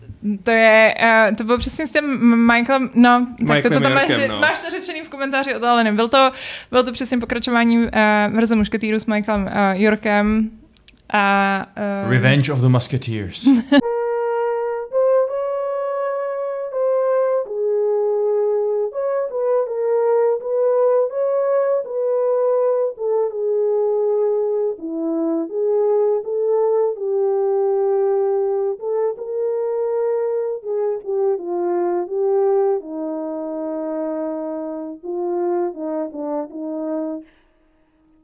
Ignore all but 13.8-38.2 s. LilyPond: \new Staff \with { instrumentName = "horn" } { \time 4/4 \tempo 4 = 82 ais'4. c''8 cis''2 | c''4 gis'2 cis''8 b'8 | ais'4 b'4 cis''4 b'4~ | b'8 a'8 gis'2 e'4 |
gis'4 a'4 g'2~ | g'8 a'8 ais'2 gis'8 g'8 | f'4 g'4 dis'2~ | dis'4 f'4 dis'8 d'8 dis'4 | }